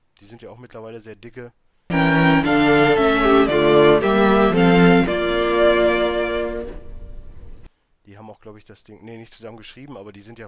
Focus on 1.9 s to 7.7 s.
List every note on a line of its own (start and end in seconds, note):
1.90 2.43 E3
1.90 2.43 C#4
1.90 2.43 A#4
1.90 2.43 G5
2.43 2.97 D3
2.43 2.95 D4
2.43 3.22 A4
2.43 2.96 F5
2.95 3.48 A3
2.95 3.48 C#4
2.95 3.47 E5
3.22 3.48 G4
3.47 4.00 D3
3.47 4.02 A3
3.47 4.00 F4
3.47 3.99 D5
4.00 4.49 G3
4.00 4.53 A#3
4.00 4.52 G4
4.00 4.55 E5
4.49 5.02 F3
4.49 5.05 C4
4.49 5.05 A4
4.56 5.06 F5
5.06 6.66 A#3
5.06 6.67 A#3
5.06 6.63 F4
5.06 6.64 D5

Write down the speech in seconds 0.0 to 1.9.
die sind ja auch mittlerweile sehr dicke.